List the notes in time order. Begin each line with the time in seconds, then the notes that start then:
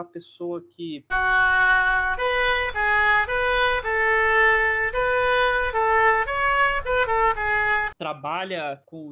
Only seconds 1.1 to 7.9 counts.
1.10 F#4
2.17 B4
2.74 G#4
3.27 B4
3.83 A4
4.93 B4
5.73 A4
6.26 C#5
6.85 B4
7.06 A4
7.36 G#4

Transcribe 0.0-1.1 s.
pessoa que